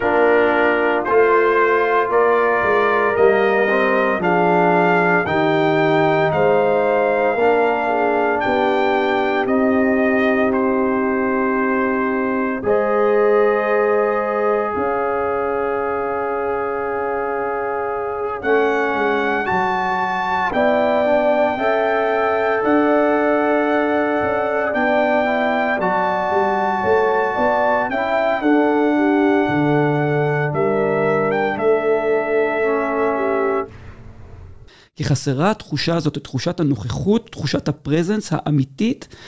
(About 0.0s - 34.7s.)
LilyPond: <<
  \new Staff \with { instrumentName = "trumpet" } { \time 4/4 \tempo 4 = 57 ais'4 c''4 d''4 dis''4 | f''4 g''4 f''2 | g''4 dis''4 c''2 | dis''2 f''2~ |
f''4. fis''4 a''4 g''8~ | g''4. fis''2 g''8~ | g''8 a''2 g''8 fis''4~ | fis''4 e''8. g''16 e''2 | }
  \new Staff \with { instrumentName = "horn" } { \time 4/4 f'2 ais'2 | gis'4 g'4 c''4 ais'8 gis'8 | g'1 | c''2 cis''2~ |
cis''2.~ cis''8 d''8~ | d''8 e''4 d''2~ d''8~ | d''4. cis''8 d''8 e''8 a'8 g'8 | a'4 ais'4 a'4. g'8 | }
  \new Staff \with { instrumentName = "trombone" } { \time 4/4 d'4 f'2 ais8 c'8 | d'4 dis'2 d'4~ | d'4 dis'2. | gis'1~ |
gis'4. cis'4 fis'4 e'8 | d'8 a'2. d'8 | e'8 fis'2 e'8 d'4~ | d'2. cis'4 | }
  \new Staff \with { instrumentName = "tuba" } { \time 4/4 ais4 a4 ais8 gis8 g4 | f4 dis4 gis4 ais4 | b4 c'2. | gis2 cis'2~ |
cis'4. a8 gis8 fis4 b8~ | b8 cis'4 d'4. cis'8 b8~ | b8 fis8 g8 a8 b8 cis'8 d'4 | d4 g4 a2 | }
>>